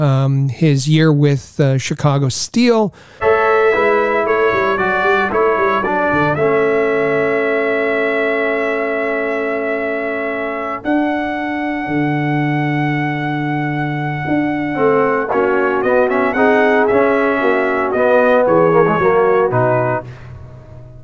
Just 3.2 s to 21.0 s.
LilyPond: <<
  \new Staff \with { instrumentName = "trumpet" } { \time 4/4 \tempo 4 = 114 e''2 cis''4 d''4 | cis''4 d''4 e''2~ | e''1~ | e''2~ e''8 fis''4.~ |
fis''1~ | fis''2. cis''4 | dis''8 e''8 fis''4 e''2 | dis''4 cis''2 b'4 | }
  \new Staff \with { instrumentName = "horn" } { \time 4/4 cis''4 b'4 a'2~ | a'1~ | a'1~ | a'1~ |
a'1~ | a'2. fis'4~ | fis'4 gis'2 fis'4~ | fis'4 gis'4 fis'2 | }
  \new Staff \with { instrumentName = "trombone" } { \time 4/4 a'4 e'2 fis'4 | e'4 d'4 cis'2~ | cis'1~ | cis'2~ cis'8 d'4.~ |
d'1~ | d'2 c'4 cis'4 | b8 cis'8 dis'4 cis'2 | b4. ais16 gis16 ais4 dis'4 | }
  \new Staff \with { instrumentName = "tuba" } { \time 4/4 a4 gis4 a8 g8 fis8 g8 | a8 g8 fis8 d8 a2~ | a1~ | a2~ a8 d'4.~ |
d'8 d2.~ d8~ | d4 d'4 a4 ais4 | b4 c'4 cis'4 ais4 | b4 e4 fis4 b,4 | }
>>